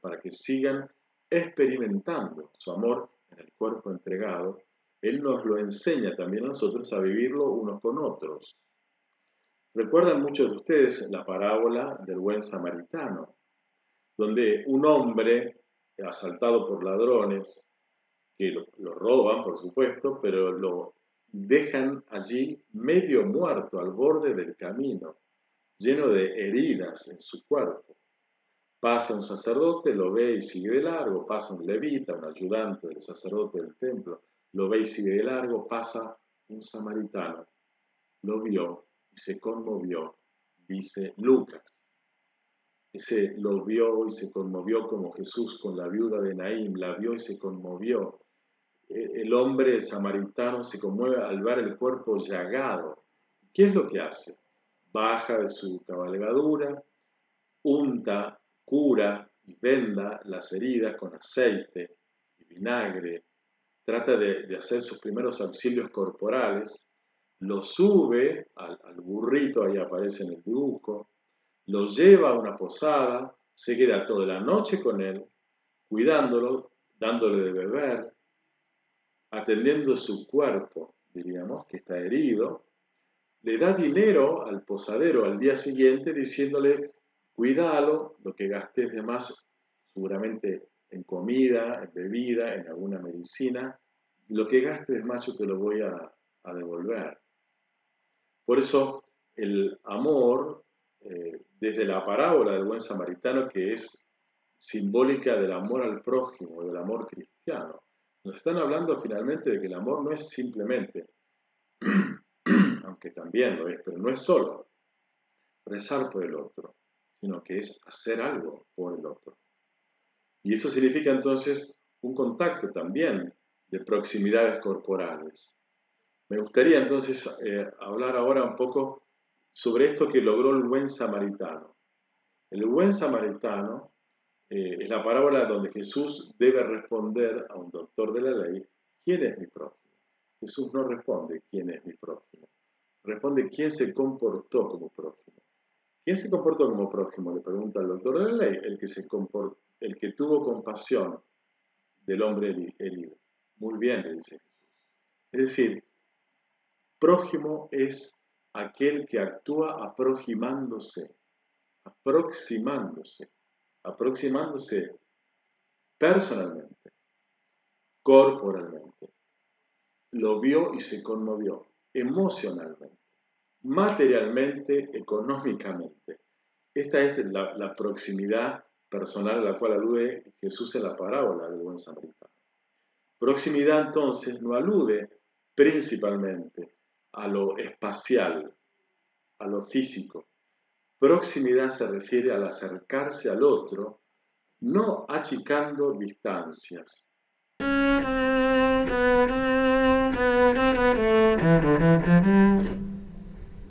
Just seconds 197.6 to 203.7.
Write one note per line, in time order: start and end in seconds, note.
197.60 198.02 C#4
198.02 198.86 C4
198.89 199.28 B3
199.28 200.13 C4
200.14 200.56 B3
200.56 200.75 C4
200.75 200.96 B3
200.96 201.38 A3
201.41 201.62 E3
201.62 201.79 D3
201.79 202.00 E3
202.05 202.22 F3
202.22 202.64 G3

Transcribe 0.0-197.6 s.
para que sigan experimentando su amor en el cuerpo entregado, él nos lo enseña también a nosotros a vivirlo unos con otros. Recuerdan muchos de ustedes la parábola del buen samaritano, donde un hombre asaltado por ladrones, que lo, lo, roban, por supuesto, pero lo dejan allí medio muerto al borde del camino, lleno de heridas en su cuerpo. Pasa un sacerdote, lo ve y sigue de largo, pasa un levita, un ayudante del sacerdote del templo, lo ve y sigue de largo, pasa un samaritano, lo vio y se conmovió, dice Lucas. Ese lo vio y se conmovió como Jesús con la viuda de Naim, la vio y se conmovió. E, el hombre samaritano se conmueve al ver el cuerpo llagado. ¿Qué es lo que hace? Baja de su cabalgadura, unta, cura y venda las heridas con aceite y vinagre trata de, hacer sus primeros auxilios corporales, lo sube al, burrito, ahí aparece en el dibujo, lo lleva a una posada, se queda toda la noche con él, cuidándolo, dándole de beber, atendiendo su cuerpo, diríamos, que está herido, le da dinero al posadero al día siguiente diciéndole, cuídalo, lo que gastes de más seguramente en comida, en bebida, en alguna medicina, lo que gastes más yo te lo voy a, devolver. Por eso el amor, eh, desde la parábola del buen samaritano, que es simbólica del amor al prójimo, del amor cristiano, nos están hablando finalmente de que el amor no es simplemente, aunque también lo es, pero no es solo rezar por el otro, sino que es hacer algo por el otro. Y eso significa entonces un contacto también de proximidades corporales. Me gustaría entonces eh, hablar ahora un poco sobre esto que logró el buen samaritano. El buen samaritano eh, es la parábola donde Jesús debe responder a un doctor de la ley, ¿quién es mi prójimo? Jesús no responde quién es mi prójimo, responde quién se comportó como prójimo. ¿Quién se comportó como prójimo? Le pregunta el doctor de la ley, el que, se el que tuvo compasión del hombre herido. Muy bien, le dice Jesús. Es decir, prójimo es aquel que actúa aproximándose, aproximándose, aproximándose personalmente, corporalmente. Lo vio y se conmovió emocionalmente, materialmente, económicamente. Esta es la, proximidad personal a la cual alude Jesús en la parábola del buen samaritano. Proximidad entonces no alude principalmente a lo espacial, a lo físico. Proximidad se refiere al acercarse al otro, no achicando distancias,